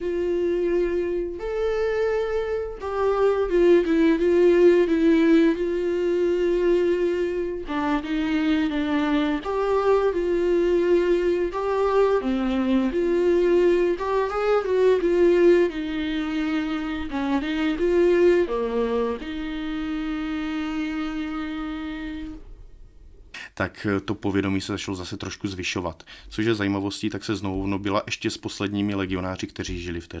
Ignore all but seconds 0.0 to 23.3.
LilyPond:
\new Staff \with { instrumentName = "viola" } { \time 4/4 \tempo 4 = 86 f'2 a'2 | g'4 f'8 e'8 f'4 e'4 | f'2. d'8 dis'8~ | dis'8 d'4 g'4 f'4.~ |
f'8 g'4 c'4 f'4. | g'8 gis'8 fis'8 f'4 dis'4.~ | dis'8 cis'8 dis'8 f'4 ais4 dis'8~ | dis'1 | }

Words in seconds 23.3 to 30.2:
tak to povědomí se začalo zase trošku zvyšovat. Což je zajímavostí, tak se znovu obnovila ještě s posledními legionáři, kteří žili v té